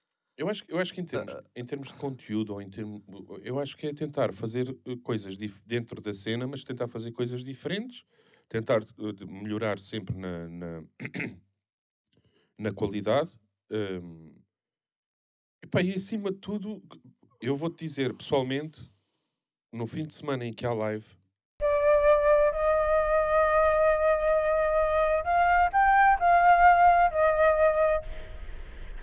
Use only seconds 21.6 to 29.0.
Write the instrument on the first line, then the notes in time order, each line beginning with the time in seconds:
flute
21.60 D5
22.51 D#5
25.24 F5
25.72 G5
26.19 F5
27.11 D#5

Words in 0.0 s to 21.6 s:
Eu acho, eu acho que em termos, em termos de conteúdo, ou em termos, eu acho que é tentar fazer eh, coisas dentro da cena, mas tentar fazer coisas diferentes, tentar eh, melhorar sempre na, na, na qualidade. hum. Epá, e acima de tudo, eu vou-te dizer pessoalmente, no fim de semana em que há live,